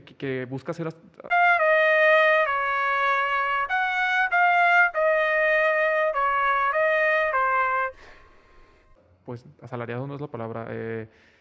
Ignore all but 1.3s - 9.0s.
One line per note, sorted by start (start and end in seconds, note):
1.30 1.59 F5
1.59 2.46 D#5
2.46 3.67 C#5
3.69 4.29 F#5
4.31 4.91 F5
4.94 6.13 D#5
6.13 6.72 C#5
6.72 7.32 D#5
7.32 7.93 C5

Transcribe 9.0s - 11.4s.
pues, asalariado no es la palabra, eh,